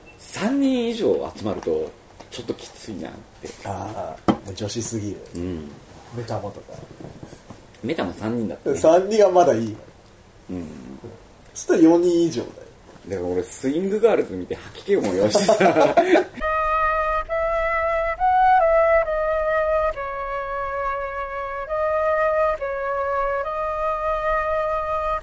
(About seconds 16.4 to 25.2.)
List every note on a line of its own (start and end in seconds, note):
16.40 17.24 D#5
17.28 18.16 E5
18.18 18.60 F#5
18.60 19.04 E5
19.04 19.92 D#5
19.95 21.67 C#5
21.67 22.55 D#5
22.59 23.43 C#5
23.43 25.20 D#5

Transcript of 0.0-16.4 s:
3人以上集まると ちょっときついなって。ああもう女子すぎる。うん。メタモとか。メタも3人だったね。3人がまだいい。うん。そしたら4人以上だよ だから俺スイングガールズ見て吐き気を催してさ。